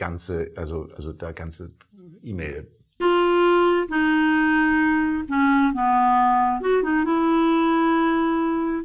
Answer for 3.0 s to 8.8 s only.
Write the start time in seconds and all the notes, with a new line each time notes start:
3.00 F4
3.88 D#4
5.28 C#4
5.73 B3
6.60 F#4
6.82 D#4
7.04 E4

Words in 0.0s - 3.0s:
ganze, also, also da ganze E-Mail,